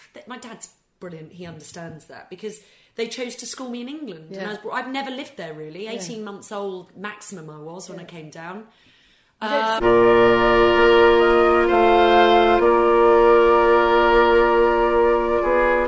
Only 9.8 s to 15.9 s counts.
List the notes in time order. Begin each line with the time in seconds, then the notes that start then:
9.80 A#2 F4 A#4 D5
10.76 A#3
11.18 D#5
11.67 A3 C5 F5
12.59 A#3 A#4 D5
15.42 B3 G#4